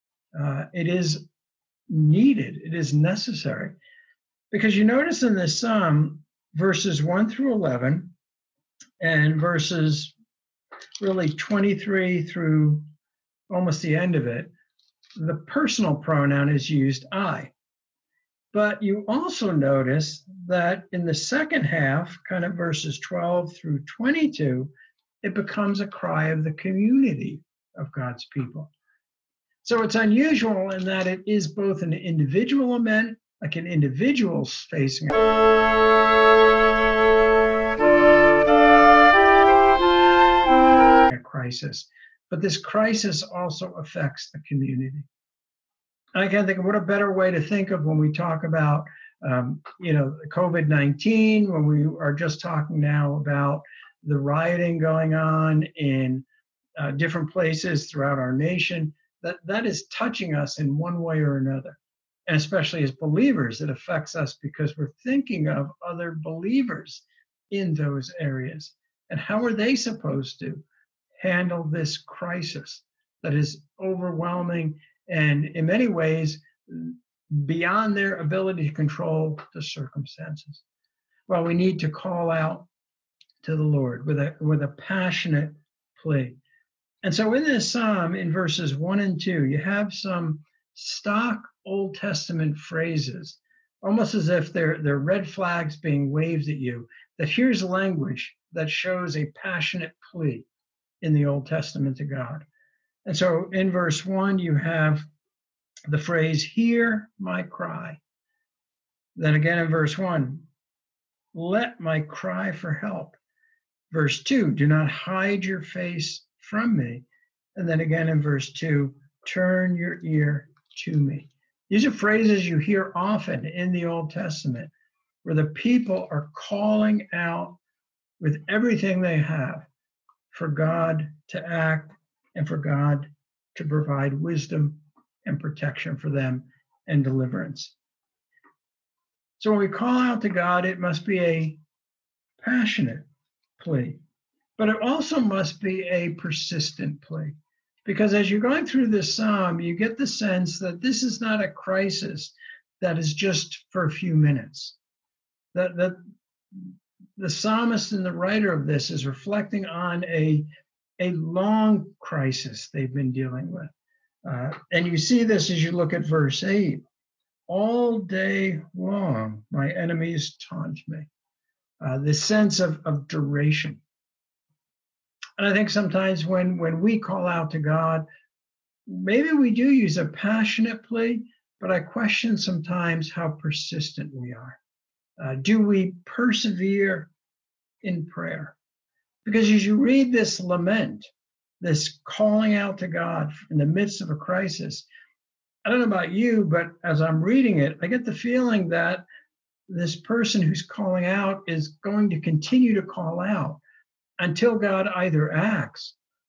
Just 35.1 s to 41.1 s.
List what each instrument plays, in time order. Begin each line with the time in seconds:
35.10 bassoon A3, clarinet A4, oboe C#5, flute E5
37.77 bassoon D3, clarinet F4, oboe A4, flute D5
38.43 bassoon D4, clarinet A4, oboe D5, flute F5
39.12 bassoon E4, clarinet G4, flute G5
39.47 oboe C5
39.77 clarinet F4, bassoon F4, flute A5
40.43 bassoon C4, clarinet E4, flute G5
40.77 oboe A#4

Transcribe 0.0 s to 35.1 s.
Uh, it is needed. It is necessary, because you notice in this psalm, verses one through eleven, and verses really twenty three through almost the end of it, the personal pronoun is used I. But you also notice that in the second half, kind of verses 12 through 22, it becomes a cry of the community of God's people. So it's unusual in that it is both an individual lament, like an individual facing